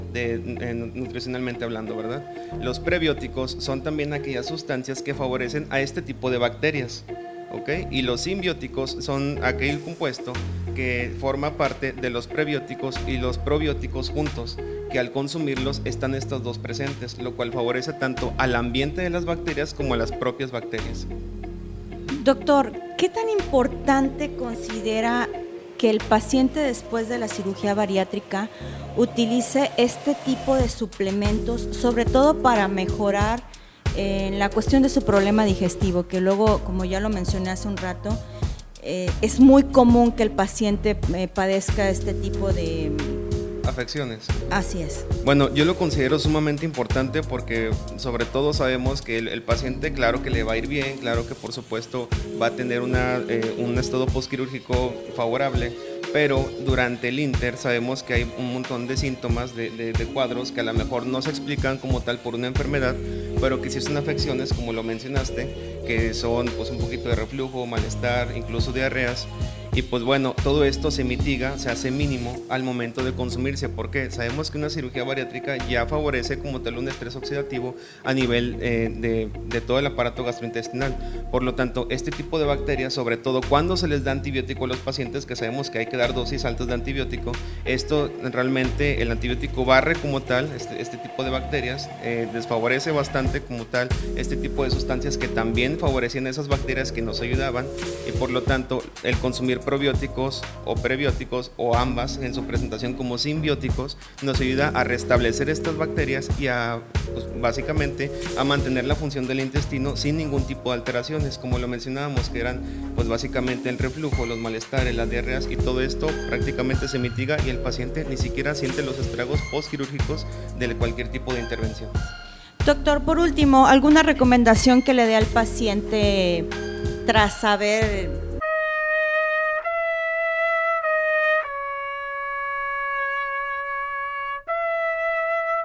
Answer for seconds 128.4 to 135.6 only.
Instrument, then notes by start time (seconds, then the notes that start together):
trumpet
128.40 D#5
129.63 E5
130.82 D#5
131.43 C#5
134.47 E5